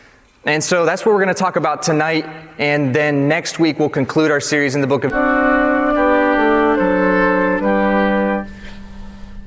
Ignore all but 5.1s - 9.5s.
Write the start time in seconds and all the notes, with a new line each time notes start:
5.10 C4 D4 F#4 D5
5.95 B3 G4
6.36 A3
6.75 F#3 A4 C5
7.59 G3 G4 B4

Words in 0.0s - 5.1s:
And so that's what we're going to talk about tonight. And then next week we'll conclude our series in the book of